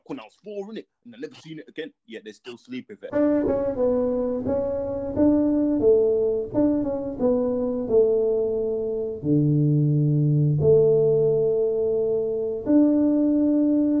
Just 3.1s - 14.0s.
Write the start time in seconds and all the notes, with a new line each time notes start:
3.12 D4
3.47 C#4
3.76 B3
4.46 C#4
5.15 D4
5.79 A3
6.53 D4
6.83 C#4
7.19 B3
7.88 A3
9.22 D3
10.60 A3
12.66 D4